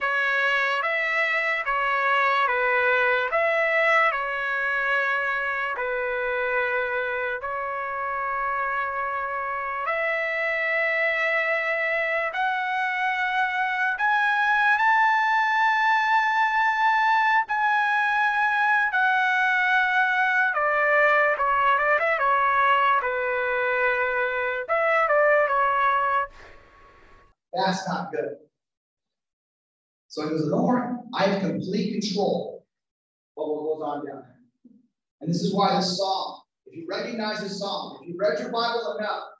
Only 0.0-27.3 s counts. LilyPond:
\new Staff \with { instrumentName = "trumpet" } { \time 4/4 \tempo 4 = 73 cis''4 e''4 cis''4 b'4 | e''4 cis''2 b'4~ | b'4 cis''2. | e''2. fis''4~ |
fis''4 gis''4 a''2~ | a''4~ a''16 gis''4.~ gis''16 fis''4~ | fis''4 d''4 cis''8 d''16 e''16 cis''4 | b'2 e''8 d''8 cis''4 | }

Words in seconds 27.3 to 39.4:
That's not good. So he goes, don't worry, I have complete control of what goes on down there. And this is why this song, if you recognize this song, if you read your Bible enough,